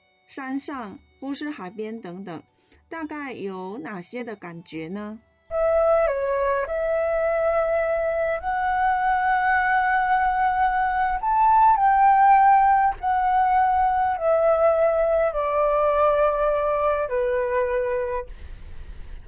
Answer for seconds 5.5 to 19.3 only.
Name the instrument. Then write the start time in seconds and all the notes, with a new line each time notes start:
flute
5.50 E5
6.06 C#5
6.66 E5
8.39 F#5
11.21 A5
11.76 G5
13.00 F#5
14.16 E5
15.32 D5
17.08 B4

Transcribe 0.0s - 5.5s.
山上或是海边等等，大概有哪些的感觉呢？